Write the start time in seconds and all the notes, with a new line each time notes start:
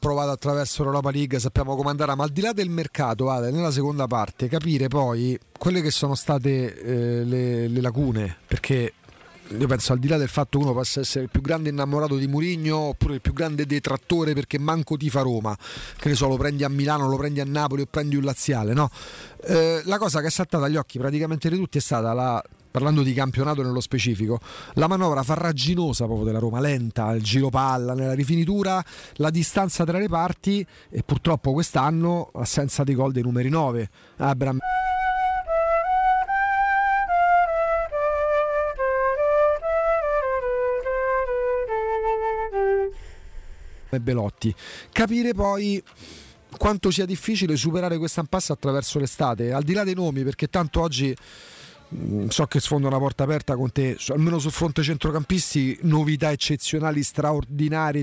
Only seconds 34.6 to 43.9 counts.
34.60 F#5
35.46 E5
35.83 F#5
36.26 G5
37.07 F5
37.46 E5
37.91 D5
38.77 C5
39.16 D5
39.61 E5
40.01 D5
40.21 C5
40.40 B4
40.84 C5
41.25 B4
41.67 A4
42.51 G4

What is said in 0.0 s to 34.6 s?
provato attraverso l'Europa League, sappiamo come andrà, ma al di là del mercato, vale, nella seconda parte capire poi quelle che sono state eh, le, le lacune, perché io penso al di là del fatto che uno possa essere il più grande innamorato di Murigno oppure il più grande detrattore perché manco ti fa Roma, che ne so, lo prendi a Milano, lo prendi a Napoli o prendi un laziale, no? Eh, la cosa che è saltata agli occhi praticamente di tutti è stata la parlando di campionato nello specifico, la manovra farraginosa proprio della Roma, lenta, il giro palla, nella rifinitura, la distanza tra le parti e purtroppo quest'anno assenza di gol dei numeri 9, Abram